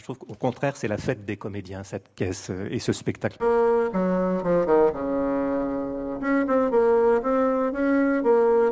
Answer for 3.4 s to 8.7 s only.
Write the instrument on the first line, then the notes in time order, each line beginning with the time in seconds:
bassoon
3.40 A#3
3.92 F#3
4.43 F3
4.66 D#3
4.93 C#3
6.20 C#4
6.47 C4
6.71 A#3
7.22 C4
7.72 C#4
8.23 A#3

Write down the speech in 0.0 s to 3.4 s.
Je trouve qu'au contraire, c'est la fête des comédiens, cette pièce euh, et ce spectacle